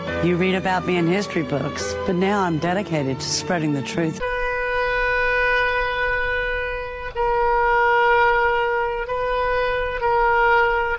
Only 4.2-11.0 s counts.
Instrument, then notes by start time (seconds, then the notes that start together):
oboe
4.20 B4
7.15 A#4
9.07 B4
10.00 A#4